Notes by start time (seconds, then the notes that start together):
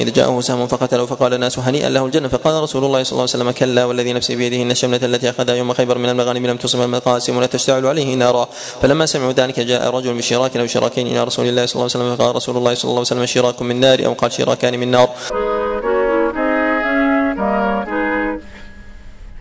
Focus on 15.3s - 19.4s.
15.30 G#3 D#4 G#4 B4
15.81 A#3 C#4 F#4 C#5
16.08 E4
16.29 C4 D#4 G#4 D#5
16.82 C#4 E5
17.35 G3 A#3 A#4 D#5
17.61 C#5
17.84 G#3 D#4 G#4 B4